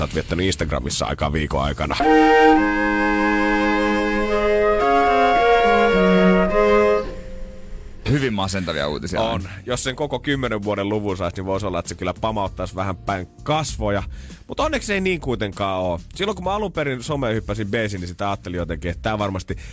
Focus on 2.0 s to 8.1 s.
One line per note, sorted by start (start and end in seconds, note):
2.00 4.22 D#4
2.00 2.57 D#4
2.00 2.56 A#4
2.00 2.58 G5
2.56 4.79 G#3
2.56 4.78 C5
2.56 4.25 G#5
4.26 5.37 G#4
4.26 4.79 D#5
4.79 5.07 C#4
4.79 6.46 C#5
4.79 5.91 F5
5.07 5.34 C4
5.37 5.63 A#3
5.37 6.48 A#4
5.63 5.91 G#3
5.92 6.48 F#3
5.92 7.03 D#5
6.48 7.04 G#3
6.48 7.04 G#4
6.48 7.05 C5